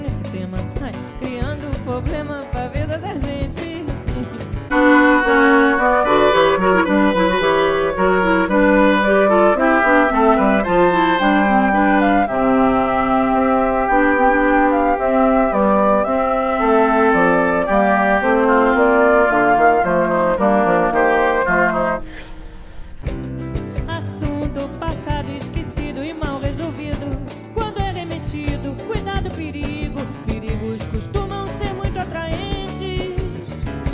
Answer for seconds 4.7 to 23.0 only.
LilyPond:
<<
  \new Staff \with { instrumentName = "flute" } { \time 4/4 \tempo 4 = 111 b'4 cis''4 d''4 cis''4 | b'4 cis''2 b'4 | d''4 e''2 a''4 | g''4. f''8 e''2~ |
e''4 g''4. f''8 e''4 | d''4 e''2 d''4~ | d''4 c''4 d''4 f''4 | c''4 ais'4 c''2 | }
  \new Staff \with { instrumentName = "oboe" } { \time 4/4 fis'2~ fis'8 b'4 ais'8 | b'2 ais'4 b'4~ | b'8 a'8 g'4 a'8 b'8 c''4~ | c''4 b'4 g'2~ |
g'1~ | g'2 a'2 | g'4. f'2~ f'8~ | f'8 dis'8 d'4 g'4 f'8 dis'8 | }
  \new Staff \with { instrumentName = "clarinet" } { \time 4/4 d'4 cis'4 b8 fis'8 g'8 fis'16 e'16 | d'8 e'16 fis'16 g'4 fis'8 e'8 d'4 | g'8 f'8 e'8 d'8 c'4 f'8 e'8 | d'8 c'8 d'4 c'2~ |
c'4 d'8 c'16 d'4~ d'16 c'4 | g4 c'2. | ais4 c'2 ais4 | a4 ais2 a4 | }
  \new Staff \with { instrumentName = "bassoon" } { \time 4/4 b4 ais4 b8 d8 e8 fis8 | g8 fis8 e4 fis4 g4~ | g4 c'8 b8 a8 g8 f4 | g2 c2 |
c'4 b2 c'4 | b4 c'4 a4 f4 | g4 a4 ais4 d8 dis8 | f4 g8 f8 dis4 f4 | }
>>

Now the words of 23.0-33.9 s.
Assunto passado, esquecido e mal resolvido. Quando é remexido, cuidado, perigo. Perigos costumam ser muito atraentes.